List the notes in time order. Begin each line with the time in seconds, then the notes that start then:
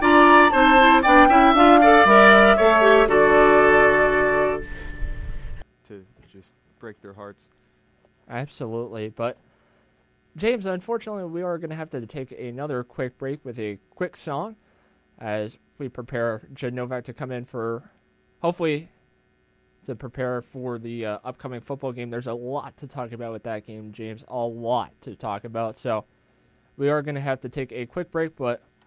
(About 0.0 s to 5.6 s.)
0.00 D4 F4 D5 A#5
0.49 C4 D#4 C5 A5
0.78 E4
1.02 B3 D4 D5 G5
1.29 C#4 E4 E5
1.53 D4 F4 F5
1.81 A4 D5
2.04 G3 A#4 E5
2.57 A3 A4 C#5
2.81 G4
3.07 D3 F#4 A4 D5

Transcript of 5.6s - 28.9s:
to just break their hearts. Absolutely. But, James, unfortunately, we are going to have to take another quick break with a quick song as we prepare Jed Novak to come in for, hopefully, to prepare for the uh, upcoming football game. There's a lot to talk about with that game, James. A lot to talk about. So, we are going to have to take a quick break, but